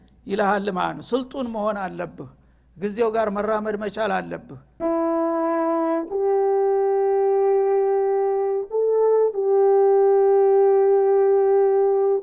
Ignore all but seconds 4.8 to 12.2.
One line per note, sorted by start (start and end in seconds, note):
4.80 6.07 E4
6.10 8.68 G4
8.70 9.33 A4
9.33 12.23 G4